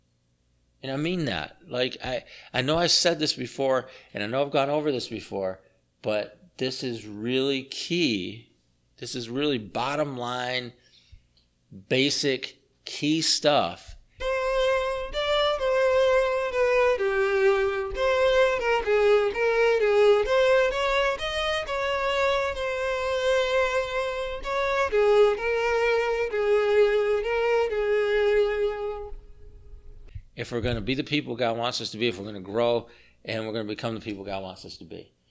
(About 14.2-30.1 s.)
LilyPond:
\new Staff \with { instrumentName = "violin" } { \time 4/4 \tempo 4 = 129 c''2 d''4 c''4~ | c''4 b'4 g'2 | c''4. ais'8 gis'4 ais'4 | gis'4 c''4 cis''4 dis''4 |
cis''2 c''2~ | c''2 cis''4 gis'4 | ais'2 gis'2 | ais'4 gis'2. | }